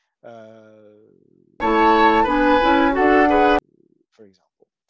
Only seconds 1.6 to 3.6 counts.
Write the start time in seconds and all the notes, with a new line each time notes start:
1.60 A3 E4 C#5 A5
2.23 B3 D4 B4 G#5
2.61 C#4 E4
2.91 F#4 A4 F#5
2.98 D4
3.27 G#4 B4